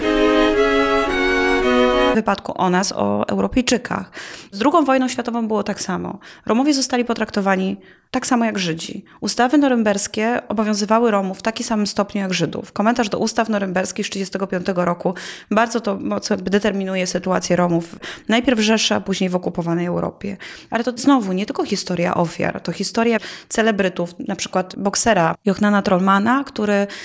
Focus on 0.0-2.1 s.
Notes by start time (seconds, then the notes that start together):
0.00 C4 D#4 G#4 D#5
0.52 C#4 E5
1.06 A#3 F#4 F#5
1.61 B3 D#5
1.91 C#4